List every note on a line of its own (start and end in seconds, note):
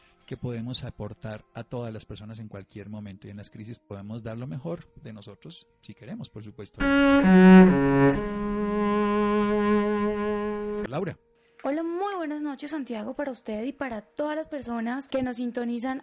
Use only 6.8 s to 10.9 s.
6.80 7.23 C#4
7.23 7.68 F#3
7.69 8.14 C#3
8.14 10.84 G#3